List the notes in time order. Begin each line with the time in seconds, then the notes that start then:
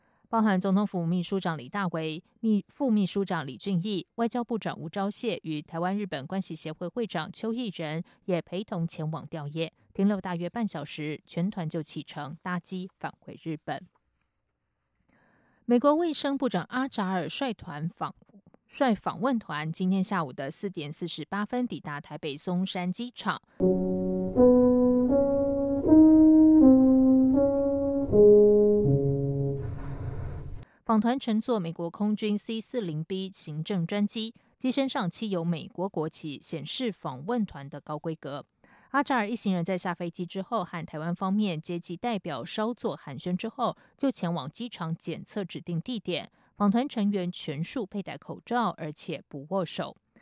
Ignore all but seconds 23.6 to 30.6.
23.60 F#3
24.36 B3
25.09 C#4
25.87 D#4
26.60 C4
27.33 C#4
28.11 G#3
28.84 C#3